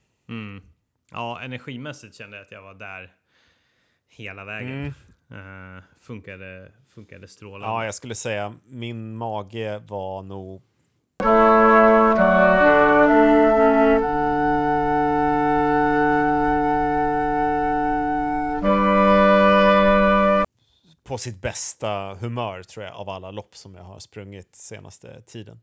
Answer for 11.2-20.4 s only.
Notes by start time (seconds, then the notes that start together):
11.20 A3 E4 C#5
12.16 F#3 F#4 D5
12.60 D3 D4
13.07 A3 A4 E5
13.54 C#4
14.00 D3 D4 F#5
18.61 G3 B4 D5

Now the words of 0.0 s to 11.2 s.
Mm. Ja, energimässigt kände jag att jag var där hela vägen. Mm. Eh, funkade, funkade strålande. Ja, jag skulle säga min mage var nog